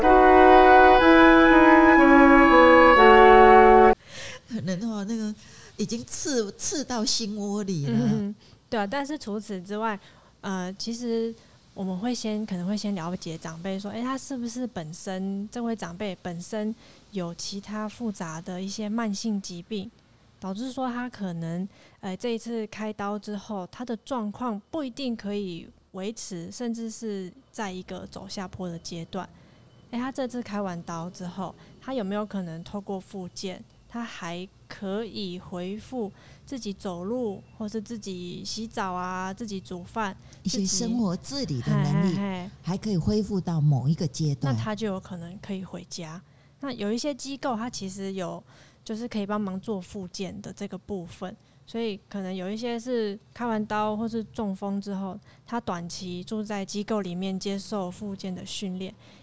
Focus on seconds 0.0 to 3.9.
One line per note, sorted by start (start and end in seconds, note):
0.00 0.99 D#4
0.00 1.00 F#4
0.00 1.98 B4
0.00 0.98 F#5
0.98 2.95 E4
0.98 1.49 E4
0.98 2.94 G#5
1.49 1.97 D#4
1.97 2.46 C#4
1.97 3.93 C#5
2.49 2.95 B3
2.95 3.93 A3
2.95 3.93 F#4
2.95 3.93 F#5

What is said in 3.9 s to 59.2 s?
可能哈， 那个已经刺刺到心窝里了。嗯，对啊，但是除此之外，呃，其实。我们会先可能会先了解长辈说，诶，他是不是本身这位长辈本身有其他复杂的一些慢性疾病，导致说他可能，呃，这一次开刀之后，他的状况不一定可以维持，甚至是在一个走下坡的阶段。诶，他这次开完刀之后，他有没有可能透过复健？他还可以回复自己走路，或是自己洗澡啊，自己煮饭，一些生活自理的能力，还可以恢复到某一个阶段，那他就有可能可以回家。那有一些机构，它其实有就是可以帮忙做复健的这个部分，所以可能有一些是开完刀或是中风之后，他短期住在机构里面接受复健的训练。